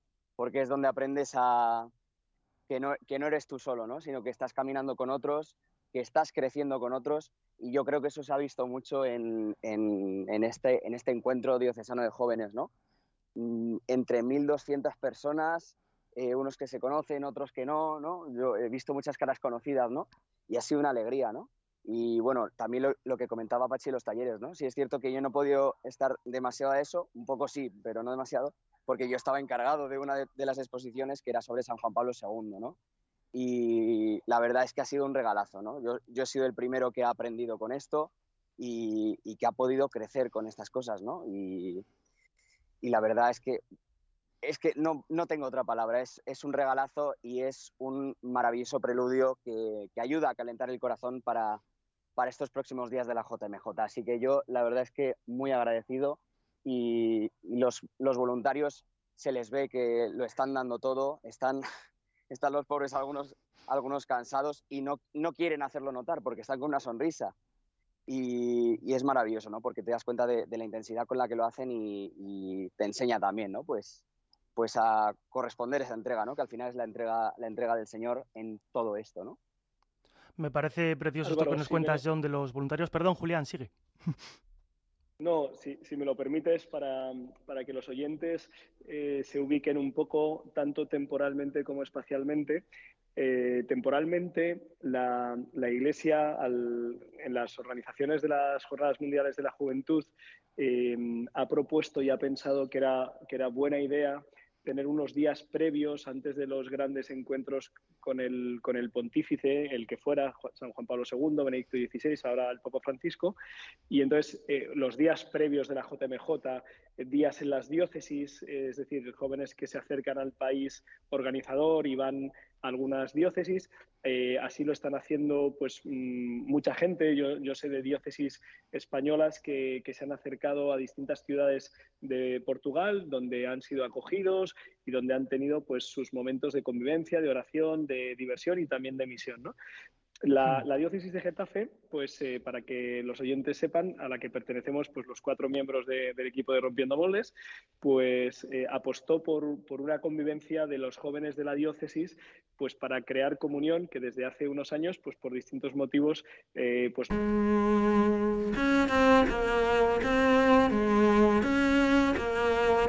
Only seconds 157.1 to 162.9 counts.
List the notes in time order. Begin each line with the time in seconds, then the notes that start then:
157.10 G#3
158.56 C#4
158.88 C4
159.29 A#3
160.03 C4
160.70 G#3
161.42 C#4
162.16 A#3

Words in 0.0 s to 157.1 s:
porque es donde aprendes a que no, que no eres tú solo, ¿no? sino que estás caminando con otros, que estás creciendo con otros, y yo creo que eso se ha visto mucho en, en- este, en este encuentro diocesano de jóvenes, ¿no? Mm, Entre 1.200 personas, eh, unos que se conocen, otros que no, ¿no? Yo he visto muchas caras conocidas, ¿no? Y ha sido una alegría, ¿no? Y bueno, también lo, lo que comentaba Pachi los talleres, ¿no? Sí es cierto que yo no he podido estar demasiado a eso, un poco sí, pero no demasiado, porque yo estaba encargado de una de, de las exposiciones que era sobre San Juan Pablo II, ¿no? Y la verdad es que ha sido un regalazo, ¿no? Yo, yo he sido el primero que ha aprendido con esto y, y que ha podido crecer con estas cosas, ¿no? Y, y la verdad es que es que no, no tengo otra palabra, es, es un regalazo y es un maravilloso preludio que, que ayuda a calentar el corazón para, para estos próximos días de la JMJ. Así que yo la verdad es que muy agradecido y, los, los voluntarios se les ve que lo están dando todo, están, están los pobres algunos, algunos cansados y no, no quieren hacerlo notar porque están con una sonrisa. Y, es maravilloso, ¿no? Porque te das cuenta de, de la intensidad con la que lo hacen y, y te enseña también, ¿no? Pues, pues a corresponder esa entrega, ¿no? Que al final es la entrega, la entrega del Señor en todo esto, ¿no? Me parece precioso esto Álvaro, que nos cuentas, me- John, de los voluntarios. Perdón, Julián, sigue. No, si, si me lo permites, para, para que los oyentes eh, se ubiquen un poco, tanto temporalmente como espacialmente. Eh, temporalmente, la, la Iglesia, al- en las organizaciones de las Jornadas Mundiales de la Juventud, eh, ha propuesto y ha pensado que era, que era buena idea tener unos días previos antes de los grandes encuentros con el, con el pontífice, el que fuera San Juan Pablo II, Benedicto XVI, ahora el Papa Francisco, y entonces eh, los días previos de la JMJ, eh, días en las diócesis, eh, es decir, jóvenes que se acercan al país organizador y van algunas diócesis, eh, así lo están haciendo pues mm, mucha gente. Yo, yo sé de diócesis españolas que, que se han acercado a distintas ciudades de Portugal, donde han sido acogidos y donde han tenido pues sus momentos de convivencia, de oración, de diversión y también de misión, ¿no? La, la diócesis de Getafe, pues eh, para que los oyentes sepan, a la que pertenecemos pues los cuatro miembros de- del equipo de Rompiendo Moldes, pues eh, apostó por, por una convivencia de los jóvenes de la diócesis, pues para crear comunión, que desde hace unos años, pues por distintos motivos, eh, pues